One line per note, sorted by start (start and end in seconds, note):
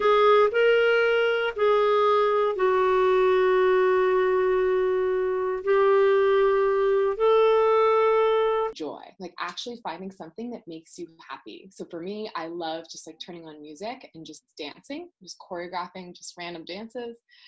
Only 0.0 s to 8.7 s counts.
0.00 0.49 G#4
0.51 1.54 A#4
1.56 2.55 G#4
2.55 5.63 F#4
5.63 7.16 G4
7.16 8.70 A4